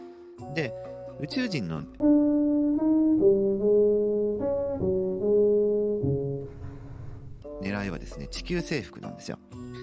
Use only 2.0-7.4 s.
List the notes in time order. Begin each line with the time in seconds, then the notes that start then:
2.00 D4
2.77 D#4
3.20 G3
3.59 G#3
4.39 C#4
4.80 F#3
5.20 G#3
6.02 C#3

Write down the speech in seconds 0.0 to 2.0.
で、宇宙人の